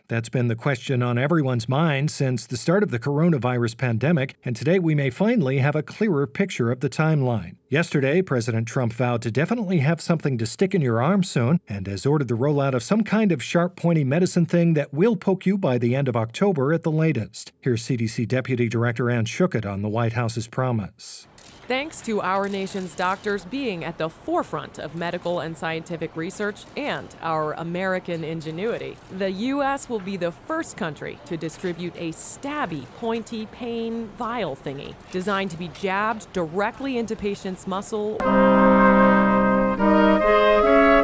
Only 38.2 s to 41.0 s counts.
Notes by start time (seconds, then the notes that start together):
38.20 C3 G3 D#4 C5
39.77 G3 D#4 A#4 D#5
40.19 G#3 G#4 C5
40.62 C#4 C#5 E5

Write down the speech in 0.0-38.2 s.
That's been the question on everyone's mind since the start of the coronavirus pandemic, and today we may finally have a clearer picture of the timeline. Yesterday, President Trump vowed to definitely have something to stick in your arm soon and has ordered the rollout of some kind of sharp, pointy medicine thing that will poke you by the end of October at the latest. Here's CDC Deputy Director Anne Schuchat on the White House's promise. Thanks to our nation's doctors being at the forefront of medical and scientific research and our American ingenuity, the U.S. will be the first country to distribute a stabby, pointy pain vial thingy designed to be jabbed directly into patients' muscle